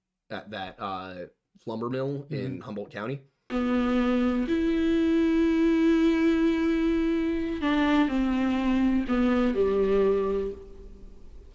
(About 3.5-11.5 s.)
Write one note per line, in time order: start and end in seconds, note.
3.50 4.47 B3
4.47 7.61 E4
7.61 8.08 D4
8.08 9.05 C4
9.08 9.54 B3
9.54 10.51 G3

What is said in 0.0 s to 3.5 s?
at that uh, lumber mill in Humboldt County,